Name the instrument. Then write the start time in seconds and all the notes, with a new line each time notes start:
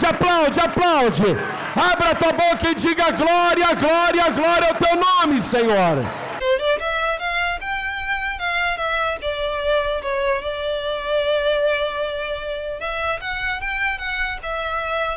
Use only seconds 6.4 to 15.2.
violin
6.40 C5
6.59 D5
6.79 E5
7.19 F5
7.61 G5
8.38 F5
8.77 E5
9.21 D5
10.01 C#5
10.42 D5
12.80 E5
13.20 F#5
13.60 G5
13.98 F#5
14.42 E5